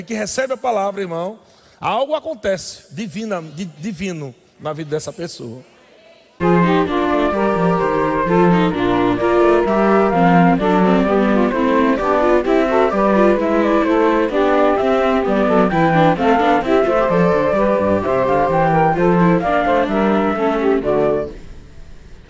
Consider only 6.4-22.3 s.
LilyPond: <<
  \new Staff \with { instrumentName = "flute" } { \time 4/4 \tempo 4 = 129 c''4 d''2 c''4~ | c''4 ais'4 d''4 e''4 | f''4 d''2 c''4 | d''4 e''4 d''4 e''8 d''8 |
c''4 d''4 e''4 d''4 | g''4 f''4 e''4 d''4~ | d''4 e''8 f''8 g''4 c''4 | f''4 e''2 d''4 | }
  \new Staff \with { instrumentName = "saxophone" } { \time 4/4 gis'8 g'8 f'4 ais'2 | a'4 f'4 ais'2~ | ais'4 a'4 g'8 f'8 e'4 | d'4 g'8 a'8 b'2 |
a'4 g'2~ g'8 a'8 | b'4 a'4 g'8 c''4. | b'4 c''4. ais'8 a'4 | d''8 c''8 ais'4 a'8 g'8 fis'4 | }
  \new Staff \with { instrumentName = "viola" } { \time 4/4 f'8 dis'8 d'4 g'2 | f'8 dis'8 d'4 f'4 g'4 | c'4 d'8 c'8 b4 c'4 | g'8 f'8 e'8 fis'8 g'8 f'8 e'4~ |
e'4 d'4 c'4 b4 | e'8 d'8 c'8 d'8 e'8 f'16 g'16 a'4 | g'2. f'8 e'8 | d'2 cis'4 a4 | }
  \new Staff \with { instrumentName = "cello" } { \time 4/4 f4 ais8 a8 g8 f8 dis4 | f4 ais,4 ais8 a8 g4 | f4 fis4 g4 a4 | b4 c'4 g4 gis4 |
a4 b4 c'4 g8 fis8 | e4 a8 b8 c'8 a8 f8 d8 | g8 g,8 c8 d8 e4 f4 | ais8 a8 g4 a4 d4 | }
>>